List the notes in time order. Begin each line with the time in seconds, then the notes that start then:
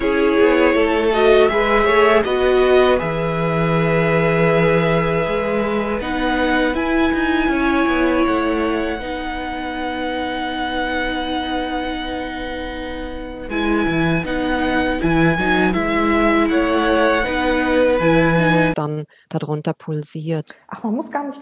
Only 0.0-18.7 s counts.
0.00 C#4 E4 G#4 C#5
0.40 B3
0.74 A3 A4
1.12 F#4 D#5
1.47 G#3 G#4 B4 E5
1.84 A3 C#5
2.24 B3 F#4 B4 D#5
2.98 E3 G#4 E5
5.26 G#3
6.00 B3 D#4 F#5
6.74 E4 G#5
7.13 D#4
7.48 C#4 C#5
7.87 B3
8.26 A3 F#5
8.99 B3 D#4 B4
13.49 G#3 E4 G#5
13.86 E3
14.24 B3 D#4 F#5
14.99 E3 E4 G#5
15.37 F#3 D#4
15.72 G#3 E4 E5
16.48 A3 C#5 F#5
17.23 B3 D#4 B4
17.99 E3 E4 G#5
18.37 D#4